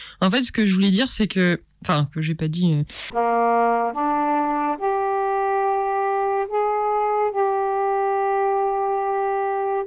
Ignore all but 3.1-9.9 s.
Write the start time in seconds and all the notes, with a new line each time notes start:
3.12 A#3
3.92 D4
4.78 G4
6.48 G#4
7.31 G4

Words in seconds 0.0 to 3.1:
En fait, ce que je voulais dire, c'est que enfin que j'ai pas dit, euh,